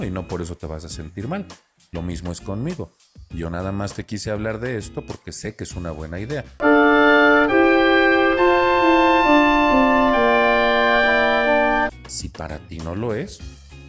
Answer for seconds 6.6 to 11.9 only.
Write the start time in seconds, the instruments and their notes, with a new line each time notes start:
6.60 tuba D4, trombone A4, clarinet D5, oboe F5
7.47 tuba E4, trombone G4, clarinet C5, oboe G5
8.36 tuba F4, trombone F4, oboe A5
8.80 tuba E4
9.24 tuba D4, clarinet D5
9.70 tuba C4
10.12 tuba A#3, oboe G5
11.04 trombone E4
11.45 trombone D4